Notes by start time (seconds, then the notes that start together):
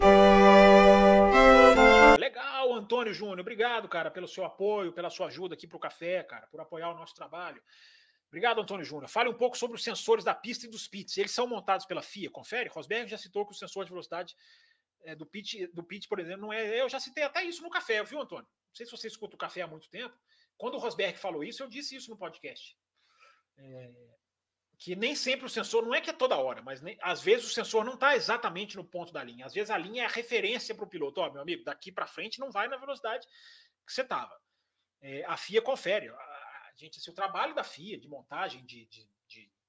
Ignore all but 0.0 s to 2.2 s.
0.00 G3 G4 B4 D5
1.31 C4 C5 E5
1.52 B4
1.72 A3 C4 C5 F5
1.97 D4